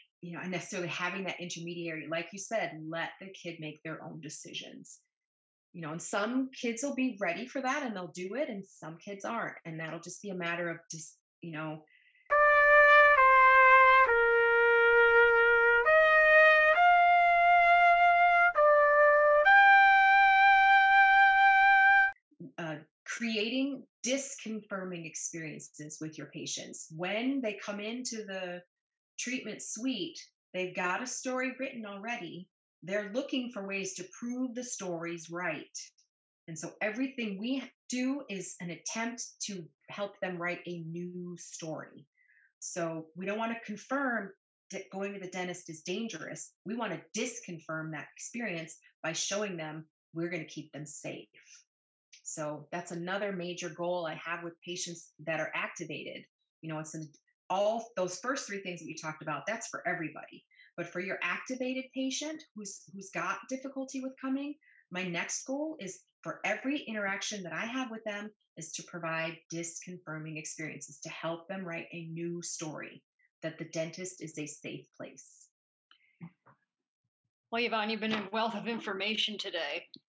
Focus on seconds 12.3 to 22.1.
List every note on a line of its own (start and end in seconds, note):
12.30 13.16 D5
13.16 14.06 C5
14.07 15.85 A#4
15.85 16.75 D#5
16.75 18.54 F5
18.55 19.44 D5
19.44 22.13 G5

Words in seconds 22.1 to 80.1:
uh, creating disconfirming experiences with your patients. When they come into the treatment suite, they've got a story written already. They're looking for ways to prove the stories right. And so everything we do is an attempt to help them write a new story. So we don't want to confirm going to the dentist is dangerous. We want to disconfirm that experience by showing them we're going to keep them safe. So that's another major goal I have with patients that are activated. You know, it's an, all those first three things that we talked about. That's for everybody. But for your activated patient who's who's got difficulty with coming, my next goal is for every interaction that I have with them is to provide disconfirming experiences to help them write a new story that the dentist is a safe place. Well, Yvonne, you've been a wealth of information today.